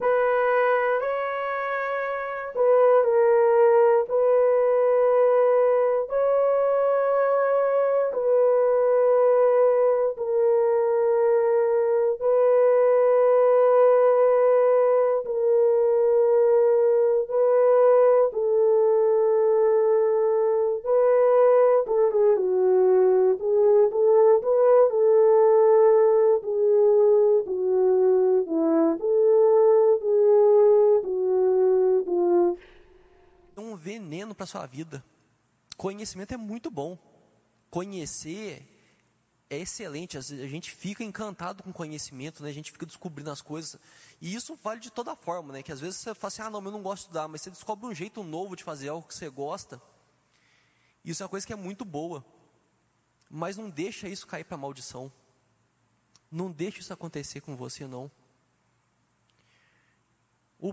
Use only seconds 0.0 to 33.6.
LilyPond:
\new Staff \with { instrumentName = "horn" } { \time 4/4 \tempo 4 = 59 b'4 cis''4. b'8 ais'4 | b'2 cis''2 | b'2 ais'2 | b'2. ais'4~ |
ais'4 b'4 a'2~ | a'8 b'4 a'16 gis'16 fis'4 gis'8 a'8 | b'8 a'4. gis'4 fis'4 | e'8 a'4 gis'4 fis'4 f'8 | }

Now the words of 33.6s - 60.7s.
um veneno para sua vida. Conhecimento é muito bom. Conhecer é excelente. A gente fica encantado com conhecimento, né? a gente fica descobrindo as coisas. E isso vale de toda forma, né? Que às vezes você fala assim, ah, não, eu não gosto de estudar, mas você descobre um jeito novo de fazer algo que você gosta. Isso é uma coisa que é muito boa. Mas não deixa isso cair para maldição. Não deixa isso acontecer com você, não o